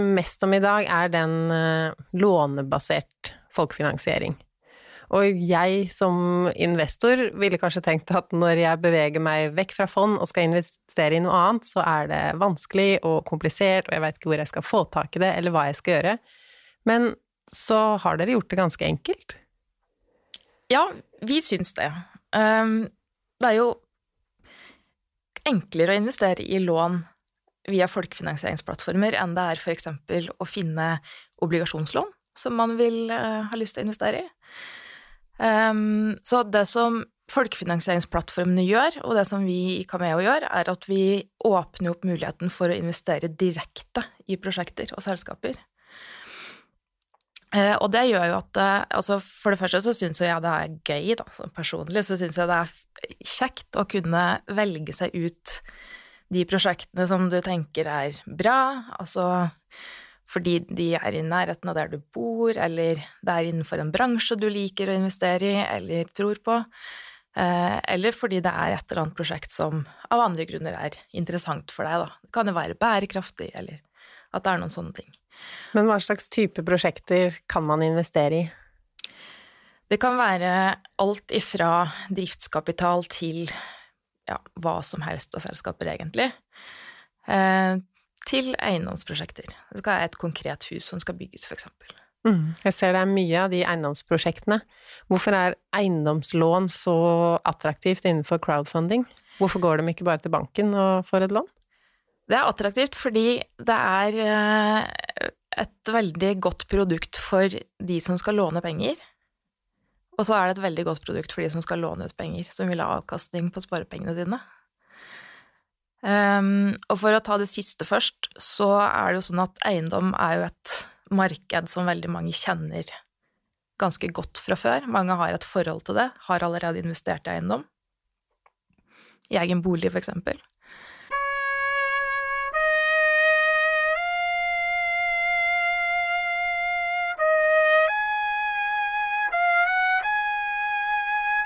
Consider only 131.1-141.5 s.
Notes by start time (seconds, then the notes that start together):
131.10 C#5
132.52 D#5
133.95 F5
137.17 D#5
137.87 G#5
139.31 F5
139.66 F#5
140.03 G#5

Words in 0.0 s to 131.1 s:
mest om i dag, er den uh, lånebasert folkefinansiering. Og jeg som investor ville kanskje tenkt at når jeg beveger meg vekk fra fond og skal investere i noe annet, så er det vanskelig og komplisert, og jeg vet ikke hvor jeg skal få tak i det, eller hva jeg skal gjøre. Men så har dere gjort det ganske enkelt? Ja, vi syns det. Um, det er jo enklere å investere i lån via folkefinansieringsplattformer enn det er f.eks. å finne obligasjonslån som man vil uh, ha lyst til å investere i. Um, så det som folkefinansieringsplattformene gjør, og det som vi i Cameo gjør, er at vi åpner opp muligheten for å investere direkte i prosjekter og selskaper. Eh, og det gjør jo at eh, altså For det første så syns jeg det er gøy, da. Personlig så syns jeg det er kjekt å kunne velge seg ut de prosjektene som du tenker er bra, altså fordi de er i nærheten av der du bor, eller det er innenfor en bransje du liker å investere i eller tror på, eh, eller fordi det er et eller annet prosjekt som av andre grunner er interessant for deg, da. Det kan jo være bærekraftig, eller at det er noen sånne ting. Men hva slags type prosjekter kan man investere i? Det kan være alt ifra driftskapital til ja, hva som helst av selskaper, egentlig. Eh, til eiendomsprosjekter. Det skal være et konkret hus som skal bygges, f.eks. Mm, jeg ser det er mye av de eiendomsprosjektene. Hvorfor er eiendomslån så attraktivt innenfor crowdfunding? Hvorfor går de ikke bare til banken og får et lån? Det er attraktivt fordi det er eh, et veldig godt produkt for de som skal låne penger. Og så er det et veldig godt produkt for de som skal låne ut penger, som vil ha avkastning på sparepengene dine. Um, og for å ta det siste først, så er det jo sånn at eiendom er jo et marked som veldig mange kjenner ganske godt fra før. Mange har et forhold til det, har allerede investert i eiendom. I egen bolig, for eksempel.